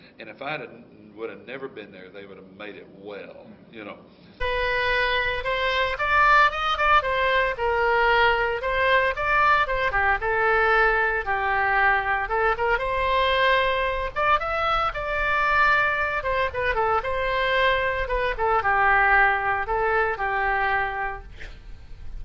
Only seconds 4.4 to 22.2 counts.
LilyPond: \new Staff \with { instrumentName = "oboe" } { \time 4/4 \tempo 4 = 114 b'2 c''4 d''4 | dis''8 d''8 c''4 ais'2 | c''4 d''4 c''8 g'8 a'4~ | a'4 g'2 a'8 ais'8 |
c''2~ c''8 d''8 e''4 | d''2~ d''8 c''8 b'8 a'8 | c''2 b'8 a'8 g'4~ | g'4 a'4 g'2 | }